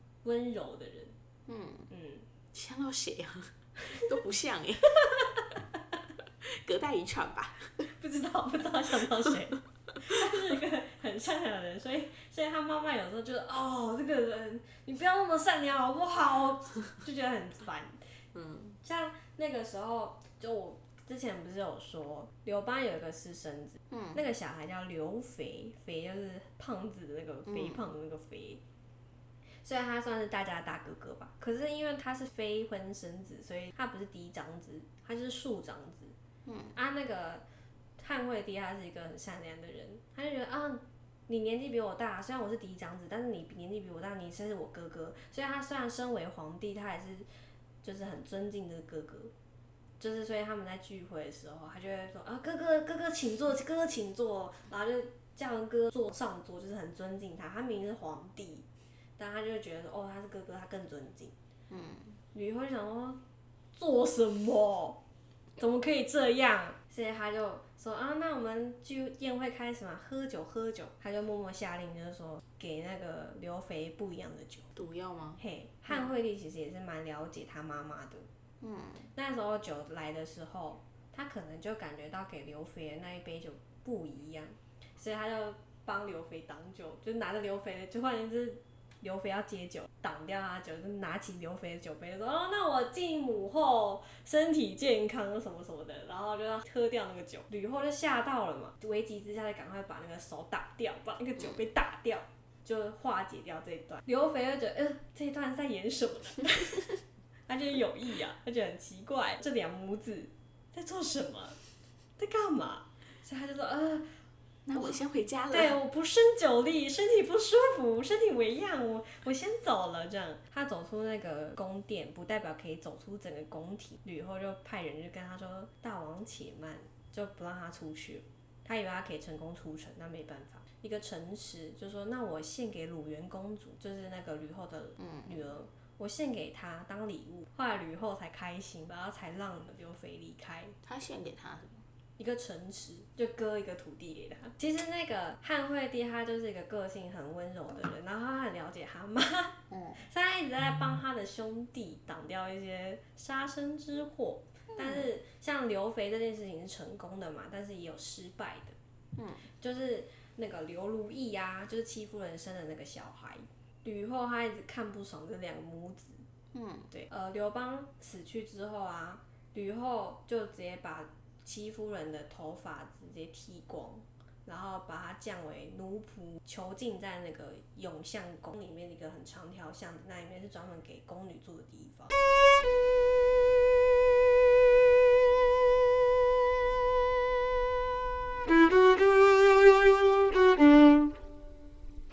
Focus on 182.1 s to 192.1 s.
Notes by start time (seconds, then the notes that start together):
182.10 C#5
182.63 B4
188.48 E4
188.70 F#4
188.98 G4
190.34 F#4
190.57 D4